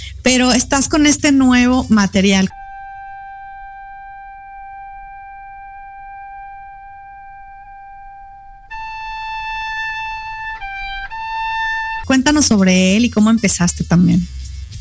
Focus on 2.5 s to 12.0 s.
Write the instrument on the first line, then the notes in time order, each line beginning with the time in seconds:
oboe
2.50 G5
8.70 A5
10.60 G5
11.10 A5